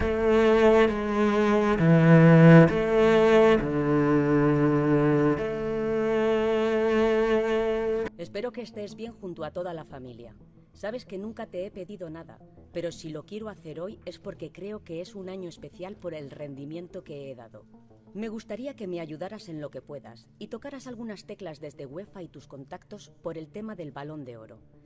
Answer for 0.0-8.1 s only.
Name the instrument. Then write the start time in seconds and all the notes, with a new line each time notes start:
cello
0.00 A3
0.88 G#3
1.78 E3
2.69 A3
3.60 D3
5.37 A3